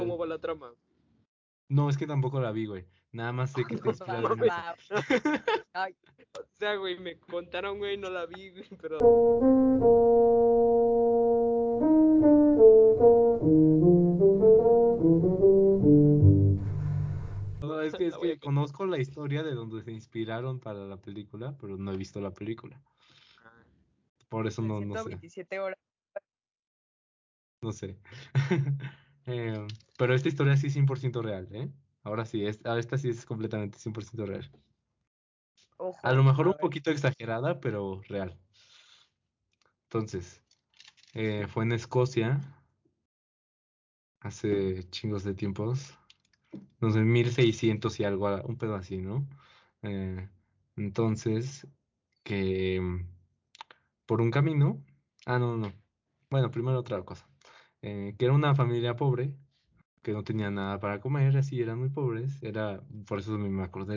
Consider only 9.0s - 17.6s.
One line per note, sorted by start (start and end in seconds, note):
9.00 9.40 A#3
9.40 9.80 C4
9.80 11.80 A#3
11.81 12.21 D#4
12.22 12.56 D4
12.56 12.96 A3
12.99 13.39 A#3
13.41 13.81 D#3
13.81 14.19 F3
14.19 14.39 G3
14.40 14.58 A3
14.58 14.98 A#3
15.00 15.20 E3
15.22 15.39 F#3
15.39 15.79 G3
15.81 16.20 D3
16.20 16.60 G2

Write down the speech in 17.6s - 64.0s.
No, es que, es conozco la historia de donde se inspiraron para la película, pero no he visto la película. contar. Por eso no, no sé. 127 horas. No sé. Eh, pero esta historia sí es 100% real, ¿eh? Ahora sí, es- ah, esta sí es completamente 100% real. Ojo, A lo mejor a un poquito exagerada, pero real. Entonces, eh, fue en Escocia hace chingos de tiempos, no sé, 1600 y algo, un pedo así, ¿no? Eh, entonces, que mm, por un camino, ah, no, no, bueno, primero otra cosa, Eh, que era una familia pobre, que no tenía nada para comer, así eran muy pobres, era, por eso me acordé